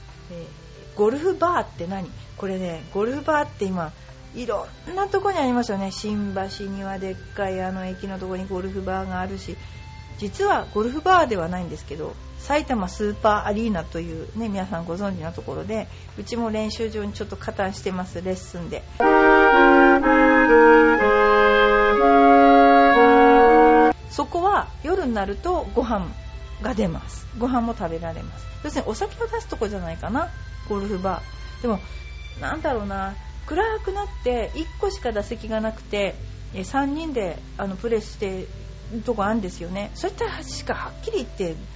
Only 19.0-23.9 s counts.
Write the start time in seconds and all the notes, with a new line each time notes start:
19.00 D#4 G4 A#4 G5
19.52 C#4 F4
19.99 C4 D#4 G#4 G#5
20.47 A#3 A#4
20.96 G#3 G#4 C5
21.94 C#4 C#5 F5
22.93 A#3 C#4 F#5
23.44 D#4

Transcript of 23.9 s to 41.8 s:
そこは夜になるとご飯が出ます。ご飯も食べられます。要するにお酒を出すとこじゃないかなゴルフバー。でもなんだろうな。暗くなって1個しか打席がなくて 3人であのプレーして るとこあるんですよね。そういったしかはっきり言って